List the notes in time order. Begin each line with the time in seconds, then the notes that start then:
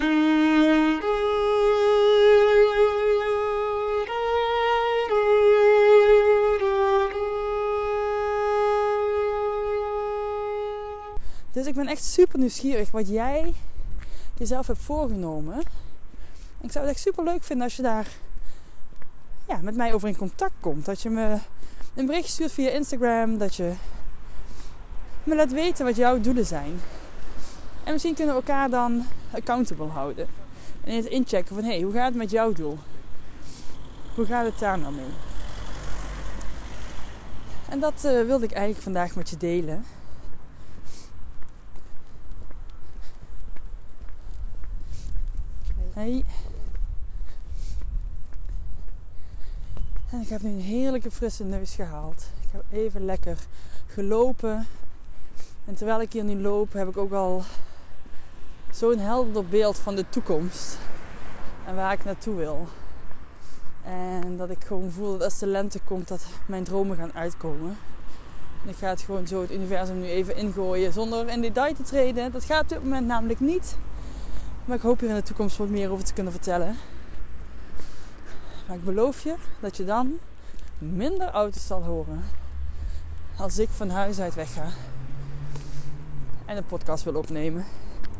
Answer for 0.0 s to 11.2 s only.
0.00 D#4
1.01 G#4
4.07 A#4
5.08 G#4
6.60 G4
7.11 G#4